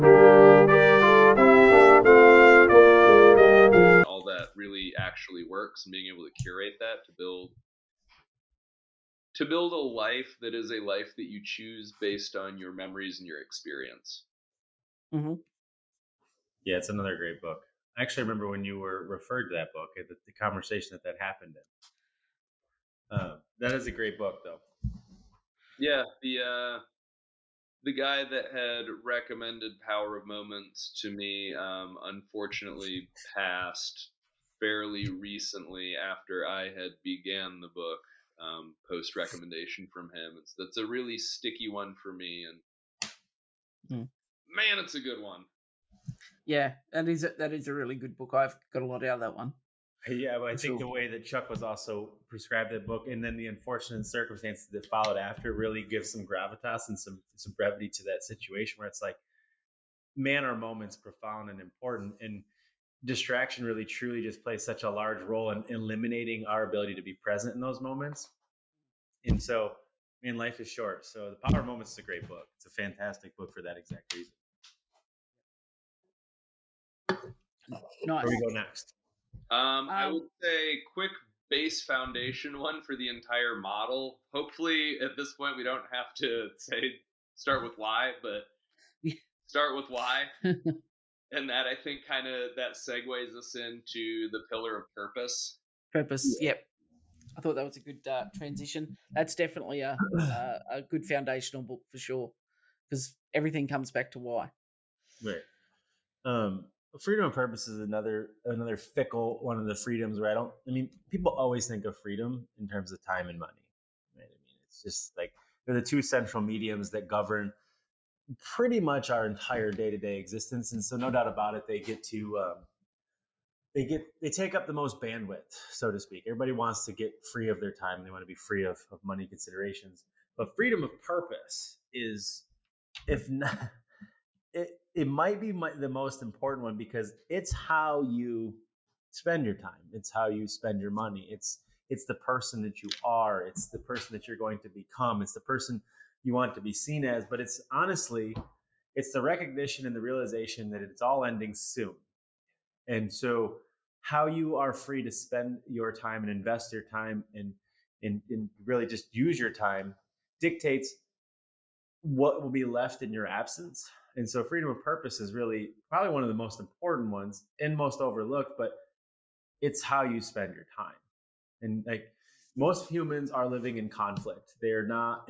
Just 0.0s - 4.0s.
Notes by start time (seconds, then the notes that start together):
0.00 G3 A#3 D4 G4
0.67 G4 A#4 D5
1.01 F4 A4
1.35 C4 E4 G4 E5
1.71 A#3 D4
2.02 A3 C4 F4 F5
2.68 A#3 D5
3.06 G#3
3.36 G3 G4 D#5
3.70 F3 G#4 F5